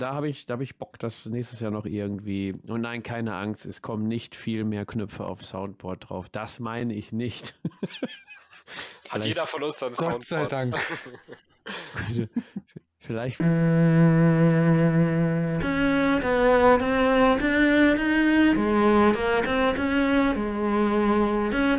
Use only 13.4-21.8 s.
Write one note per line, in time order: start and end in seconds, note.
13.40 15.61 E3
15.62 16.20 C#4
16.22 16.80 B3
16.80 17.38 C4
17.40 17.96 D4
17.96 18.55 D#4
18.56 19.14 G#3
19.14 19.43 A#3
19.45 19.74 C4
19.76 20.35 C#4
20.35 21.51 G#3
21.51 21.79 C#4